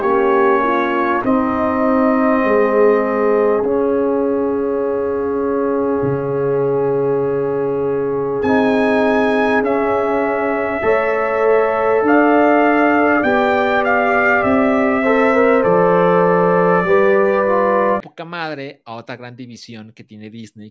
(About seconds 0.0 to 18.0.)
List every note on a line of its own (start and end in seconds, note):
0.00 1.21 A#3
0.00 1.23 C#4
0.00 0.60 G4
0.00 1.22 C#5
0.63 1.23 F4
1.23 3.63 C4
1.23 2.44 C4
1.23 2.43 D#4
1.23 3.63 D#5
2.44 3.62 G#3
2.44 10.83 G#4
3.62 6.02 C#4
3.62 8.44 C#4
3.62 8.42 F5
6.02 8.42 C#3
8.42 9.60 C4
8.42 9.64 D#4
8.42 9.62 G#5
9.60 10.80 C#4
9.60 10.81 C#4
9.60 12.04 E5
10.81 12.02 A3
10.81 13.21 A4
10.81 12.03 C#5
12.02 13.21 D4
12.02 15.02 D5
12.02 13.23 F5
13.22 14.43 B3
13.22 15.03 G4
13.22 13.83 G5
13.84 14.43 F5
14.43 15.63 C4
14.43 15.63 E5
15.02 15.34 A4
15.02 16.82 C5
15.34 15.63 A#4
15.63 16.84 F3
15.63 16.84 A4
15.63 18.00 D5
16.84 18.00 G3
16.84 17.45 G4
16.84 18.00 B4
17.46 18.00 F4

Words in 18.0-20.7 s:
poca madre a otra gran división que tiene Disney,